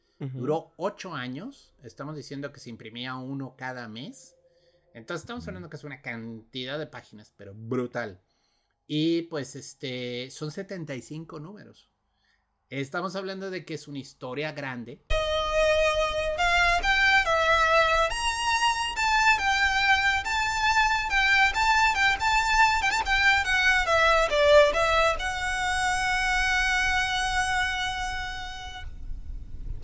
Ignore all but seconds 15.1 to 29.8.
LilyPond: \new Staff \with { instrumentName = "violin" } { \time 4/4 \tempo 4 = 140 dis''2. f''4 | g''4 e''2 ais''4~ | ais''4 a''4 g''2 | a''2 g''4 a''4 |
g''8 a''4. g''16 a''16 g''4 fis''8~ | fis''8 e''4 d''4 e''4 fis''8~ | fis''1~ | fis''1 | }